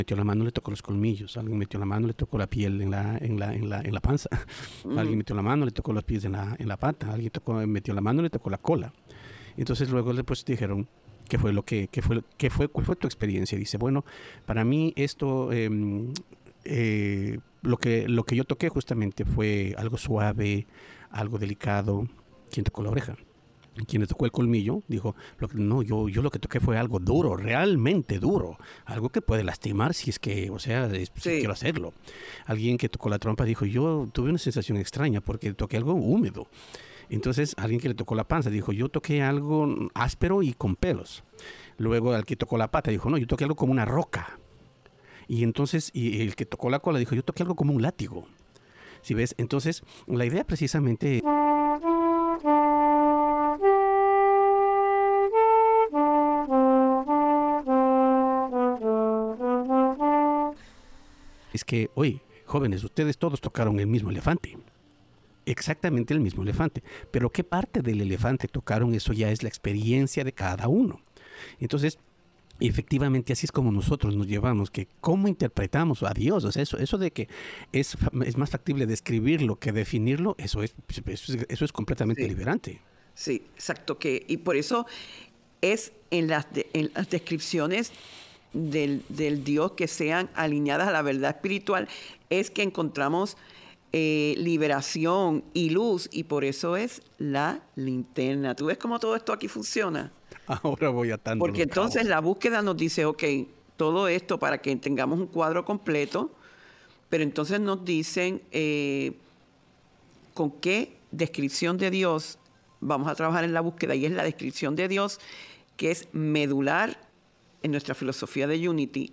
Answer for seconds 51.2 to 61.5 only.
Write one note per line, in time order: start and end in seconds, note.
51.20 51.78 D4
51.79 52.37 E4
52.41 53.57 D4
53.58 55.29 G4
55.29 55.87 A4
55.89 56.45 D4
56.45 57.04 C4
57.04 57.62 D4
57.62 58.49 C4
58.49 58.77 B3
58.77 59.35 A3
59.36 59.65 B3
59.65 59.95 C4
59.96 60.54 D4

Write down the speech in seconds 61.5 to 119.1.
es que, oye, Jóvenes, ustedes todos tocaron el mismo elefante. Exactamente el mismo elefante. Pero qué parte del elefante tocaron, eso ya es la experiencia de cada uno. Entonces, efectivamente así es como nosotros nos llevamos, que cómo interpretamos a Dios, o sea, eso, eso de que es, es más factible describirlo que definirlo, eso es, eso es, completamente liberante. Sí, exacto, que, y por eso es en las, en las descripciones del, Dios que sean alineadas a la verdad espiritual, es que encontramos eh, liberación y luz, y por eso es la linterna. ¿Tú ves cómo todo esto aquí funciona? Ahora voy a tanto. Porque entonces la búsqueda nos dice, ok, todo esto para que tengamos un cuadro completo, pero entonces nos dicen eh, con qué descripción de Dios vamos a trabajar en la búsqueda, y es la descripción de Dios que es medular en nuestra filosofía de Unity